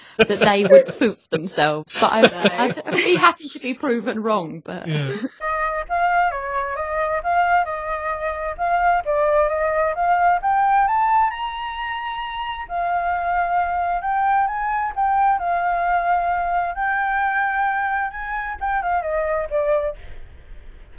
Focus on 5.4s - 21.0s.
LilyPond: \new Staff \with { instrumentName = "flute" } { \time 4/4 \tempo 4 = 132 dis''4 f''4 cis''4 dis''4 | f''4 dis''2 f''4 | d''4 dis''4 f''4 g''4 | a''4 ais''2. |
f''2. g''4 | gis''4 g''4 f''2~ | f''4 g''2. | gis''4 g''8 f''8 dis''4 d''4 | }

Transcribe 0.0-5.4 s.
that they would poop themselves. But I, I'd be happy to be proven wrong. But Yeah.